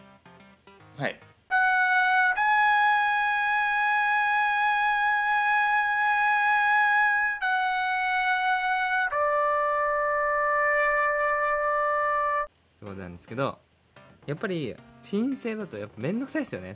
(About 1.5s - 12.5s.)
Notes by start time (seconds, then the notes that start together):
1.50 F#5
2.35 G#5
7.41 F#5
9.11 D5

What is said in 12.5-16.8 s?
うことなんですけどやっぱり申請だとやっぱ面倒くさいですよね。